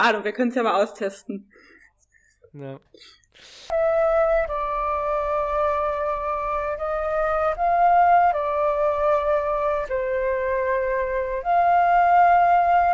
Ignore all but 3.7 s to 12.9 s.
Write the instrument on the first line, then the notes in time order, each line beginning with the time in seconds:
flute
3.70 E5
4.47 D5
6.77 D#5
7.56 F5
8.33 D5
9.89 C5
11.42 F5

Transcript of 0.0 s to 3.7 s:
Ahnung. Wir können es ja mal austesten. Ja.